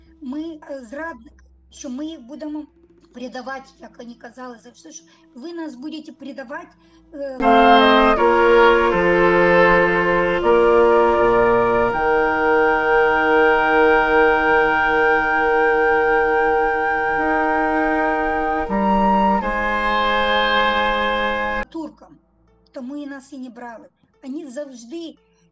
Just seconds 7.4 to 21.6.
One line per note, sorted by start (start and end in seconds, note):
7.40 8.15 A3
7.40 8.15 C4
7.40 8.16 C5
7.40 7.79 F5
7.79 8.17 D#5
8.15 8.93 A#3
8.15 11.90 F4
8.15 8.90 A#4
8.15 8.91 C#5
8.90 10.42 F3
8.90 10.40 A4
8.90 10.41 C5
10.41 11.17 A#3
10.41 19.41 A#4
10.41 11.91 D5
11.18 11.93 A#2
11.90 17.17 D#3
11.90 21.63 D#4
11.90 18.67 G5
17.17 18.67 D#4
18.68 19.41 G3
18.68 19.41 A#5
19.41 21.63 G#3
19.41 21.63 C5
19.41 21.63 G#5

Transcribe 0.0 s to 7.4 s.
ми е, зрадники, що ми їх будемо предавати, як вони казали, завжди, що ви нас будете предавати е,